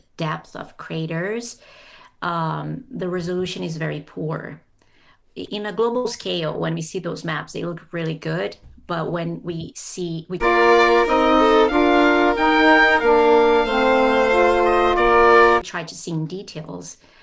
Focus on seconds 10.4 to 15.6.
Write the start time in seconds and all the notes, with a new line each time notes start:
10.40 A#3 F4 A#4 D5
11.05 C4 D#4 D#5
11.39 A4
11.67 D4 F4 A#4 F5
12.36 D#4 G5
13.00 A#3 D4 F5
13.64 A3 C4 C5
14.29 F4
14.65 D#5
14.96 A#3 A#4 D5